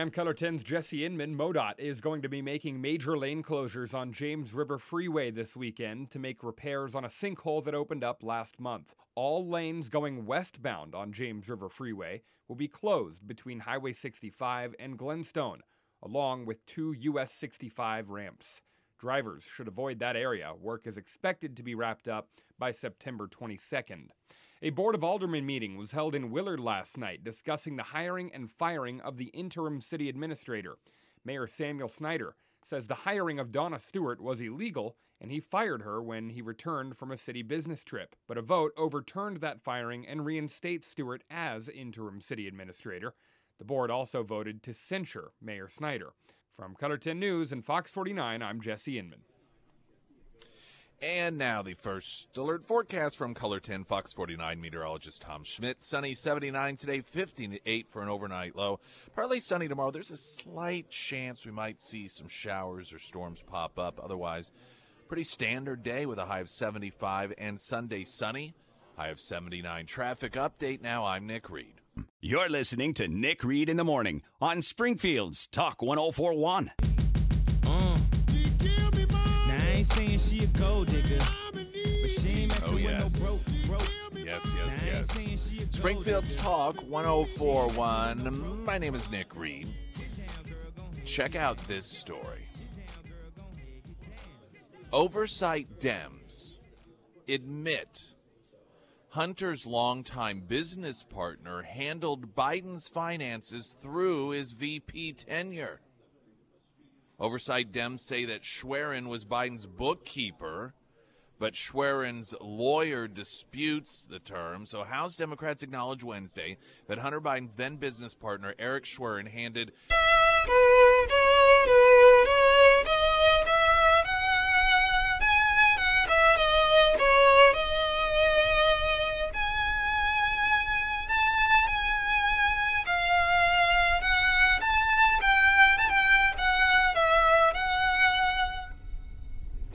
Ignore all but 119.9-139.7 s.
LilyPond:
\new Staff \with { instrumentName = "violin" } { \time 4/4 \tempo 4 = 102 e''4 b'4 cis''4 b'4 | cis''4 dis''4 e''4 fis''4~ | fis''4 gis''4 fis''8 e''8 dis''4 | cis''4 dis''2. |
gis''2. a''4 | gis''2 f''2 | fis''4 a''4 g''4 a''16 g''8. | fis''4 e''4 fis''2 | }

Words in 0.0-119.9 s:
I'm KOLR 10's Jesse Inman. MoDOT is going to be making major lane closures on James River Freeway this weekend to make repairs on a sinkhole that opened up last month. All lanes going westbound on James River Freeway will be closed between Highway 65 and Glenstone, along with two US 65 ramps. Drivers should avoid that area. Work is expected to be wrapped up by September 22nd. A Board of Aldermen meeting was held in Willard last night discussing the hiring and firing of the interim city administrator. Mayor Samuel Snyder says the hiring of Donna Stewart was illegal and he fired her when he returned from a city business trip. But a vote overturned that firing and reinstates Stewart as interim city administrator. The board also voted to censure Mayor Snyder. From KOLR 10 News and Fox 49, I'm Jesse Inman. And now the first alert forecast from KOLR 10 Fox 49 meteorologist Tom Schmidt. Sunny 79 today, 58 for an overnight low. Partly sunny tomorrow. There's a slight chance we might see some showers or storms pop up. Otherwise, pretty standard day with a high of 75 and Sunday sunny, high of 79. Traffic update now. I'm Nick Reed. You're listening to Nick Reed in the Morning on Springfield's Talk 1041. Uh. Now I ain't saying she a gold digger, but she ain't messing Oh, yes. with no broke, broke. Yes, Now I yes, ain't yes. saying she a gold Springfield's. Talk 1041. My name is Nick Reed. Check out this story. Oversight Dems admit Hunter's longtime business partner handled Biden's finances through his VP tenure. Oversight Dems say that Schwerin was Biden's bookkeeper, but Schwerin's lawyer disputes the term. So House Democrats acknowledge Wednesday that Hunter Biden's then business partner, Eric Schwerin, handed